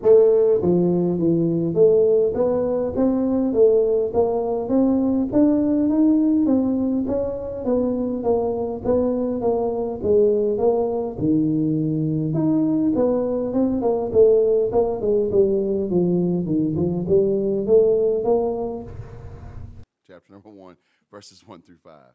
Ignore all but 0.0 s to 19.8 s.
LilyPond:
\new Staff \with { instrumentName = "tuba" } { \time 4/4 \tempo 4 = 102 a4 f4 e4 a4 | b4 c'4 a4 ais4 | c'4 d'4 dis'4 c'4 | cis'4 b4 ais4 b4 |
ais4 gis4 ais4 dis4~ | dis4 dis'4 b4 c'8 ais8 | a4 ais8 gis8 g4 f4 | dis8 f8 g4 a4 ais4 | }